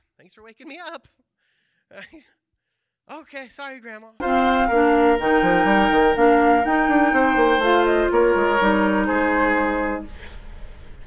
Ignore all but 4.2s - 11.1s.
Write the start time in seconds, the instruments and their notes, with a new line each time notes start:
4.20 clarinet C4, bassoon F4, oboe C5, flute F5
4.68 bassoon A#3, clarinet D4, oboe A#4
5.18 bassoon D#3, clarinet D#4, flute G5
5.42 bassoon F3
5.64 bassoon G3
5.90 bassoon D#3
6.14 bassoon A#3, clarinet D4, flute F5
6.64 bassoon D#4, clarinet D#4, flute G5
6.88 bassoon D4
7.12 bassoon C4, oboe C5
7.35 bassoon A#3
7.58 bassoon A3, clarinet F4, flute F5
7.85 flute D#5
8.11 bassoon A#3, oboe A#4, flute C#5
8.34 bassoon G#3
8.59 bassoon G3, clarinet D#4
9.05 bassoon G#3, oboe G#4, flute C5